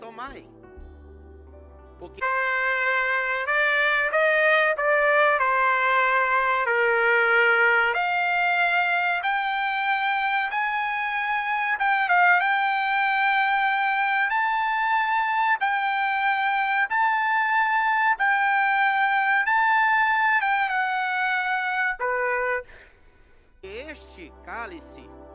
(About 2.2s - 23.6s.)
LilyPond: \new Staff \with { instrumentName = "trumpet" } { \time 4/4 \tempo 4 = 94 c''2 d''4 dis''4 | d''4 c''2 ais'4~ | ais'4 f''2 g''4~ | g''4 gis''2 g''8 f''8 |
g''2. a''4~ | a''4 g''2 a''4~ | a''4 g''2 a''4~ | a''8 g''8 fis''2 b'4 | }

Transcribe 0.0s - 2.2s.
Tomai, porque